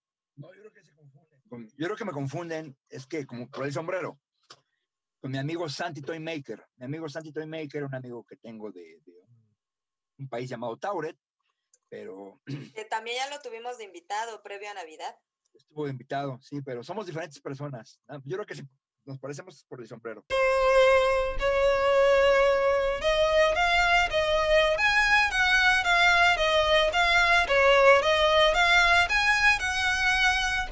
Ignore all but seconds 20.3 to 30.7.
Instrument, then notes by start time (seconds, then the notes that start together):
violin
20.30 C5
21.39 C#5
23.01 D#5
23.55 F5
24.10 D#5
24.77 G#5
25.30 F#5
25.84 F5
26.37 D#5
26.92 F5
27.48 C#5
28.01 D#5
28.54 F5
29.09 G#5
29.59 F#5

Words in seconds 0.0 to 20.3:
No, yo creo que se confunden. Yo creo que me confunden, es que como por el sombrero, con mi amigo Santi Toy Maker. Mi amigo Santi Toy Maker, un amigo que tengo de, un país llamado Tauret, pero... también ya lo tuvimos de invitado previo a Navidad. Estuvo de invitado, sí, pero somos diferentes personas. Yo creo que sí, nos parecemos por el sombrero.